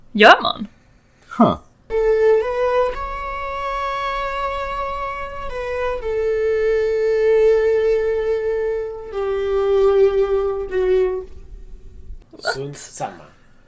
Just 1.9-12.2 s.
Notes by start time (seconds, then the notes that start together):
1.90 A4
2.41 B4
2.94 C#5
5.49 B4
6.01 A4
9.11 G4
10.69 F#4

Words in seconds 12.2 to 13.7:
Sunt samma.